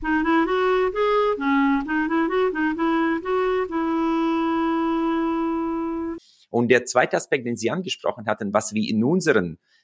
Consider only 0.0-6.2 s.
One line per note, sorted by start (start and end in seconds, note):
0.02 0.23 D#4
0.23 0.46 E4
0.46 0.92 F#4
0.92 1.37 G#4
1.37 1.83 C#4
1.85 2.08 D#4
2.08 2.28 E4
2.28 2.51 F#4
2.51 2.74 D#4
2.74 3.20 E4
3.21 3.67 F#4
3.68 6.18 E4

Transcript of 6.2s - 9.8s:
Und der zweite Aspekt, den Sie angesprochen hatten, was wir in unseren